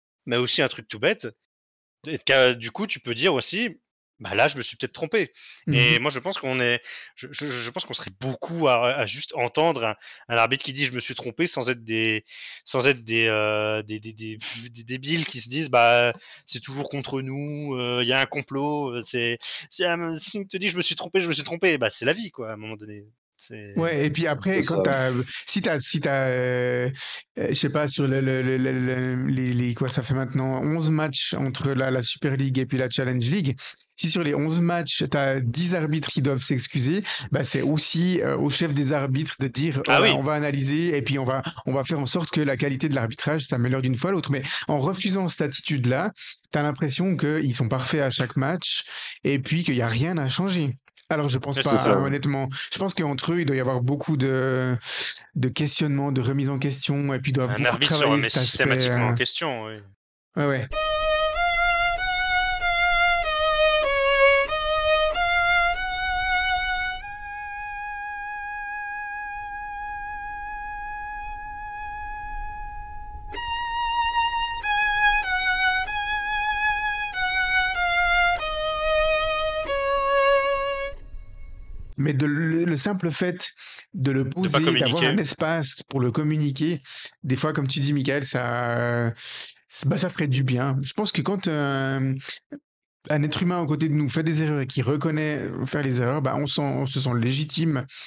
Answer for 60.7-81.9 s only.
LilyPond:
\new Staff \with { instrumentName = "violin" } { \time 4/4 \tempo 4 = 95 dis''4 f''4 fis''4 f''4 | dis''4 cis''4 dis''4 f''4 | fis''2 gis''2~ | gis''1~ |
gis''1 | ais''2 gis''4 fis''4 | gis''2 fis''4 f''4 | dis''2 cis''2 | }